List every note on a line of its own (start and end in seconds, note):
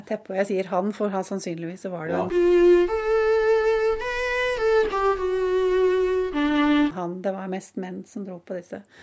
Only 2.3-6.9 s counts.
2.30 2.88 F4
2.88 4.00 A4
4.00 4.57 B4
4.57 4.86 A4
4.91 5.17 G4
5.17 6.32 F#4
6.32 6.90 D4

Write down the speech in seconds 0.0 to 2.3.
teppe. Og jeg sier han, for han sannsynligvis så var det jo ja.